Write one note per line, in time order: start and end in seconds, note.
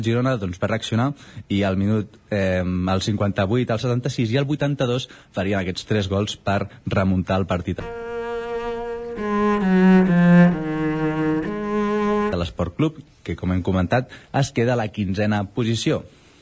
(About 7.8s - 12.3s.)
7.80 9.16 A#3
9.17 9.61 G#3
9.61 10.06 F#3
10.07 10.51 F3
10.51 11.42 D#3
11.45 12.32 G#3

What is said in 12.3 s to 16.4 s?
a l'Esport Club, que com hem comentat es queda a la quinzena posició.